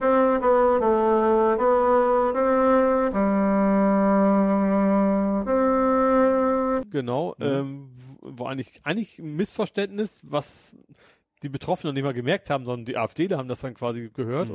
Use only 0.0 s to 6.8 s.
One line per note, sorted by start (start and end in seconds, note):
0.00 0.39 C4
0.41 0.80 B3
0.80 1.57 A3
1.57 2.33 B3
2.33 3.11 C4
3.12 5.45 G3
5.45 6.81 C4